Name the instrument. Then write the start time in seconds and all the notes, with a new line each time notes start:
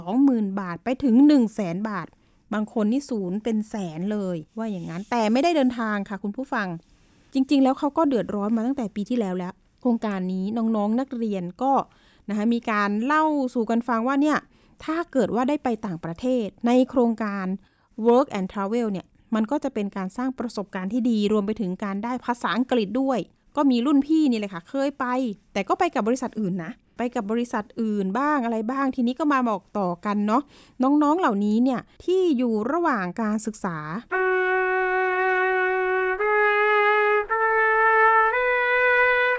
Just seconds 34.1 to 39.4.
trumpet
34.11 F#4
36.18 G#4
37.29 A4
38.32 B4